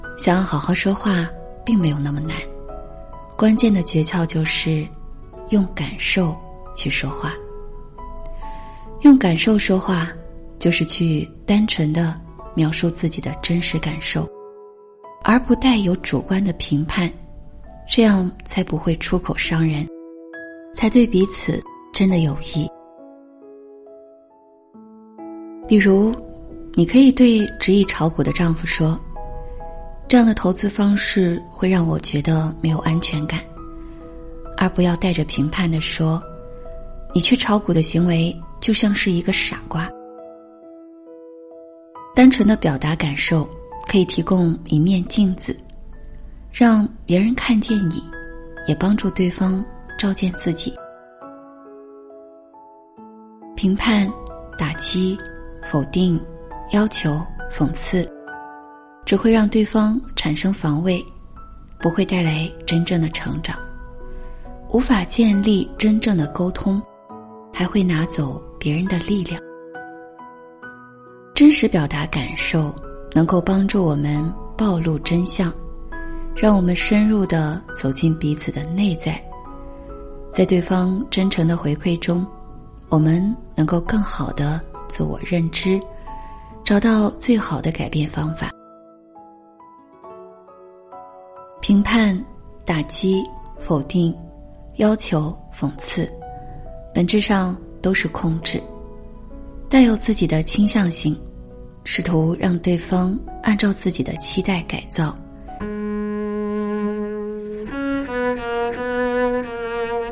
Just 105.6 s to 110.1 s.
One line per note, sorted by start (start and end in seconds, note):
105.60 107.66 G#3
107.71 108.06 C#4
108.06 108.37 B3
108.37 108.72 A#3
108.76 109.43 B3
109.43 110.12 A#3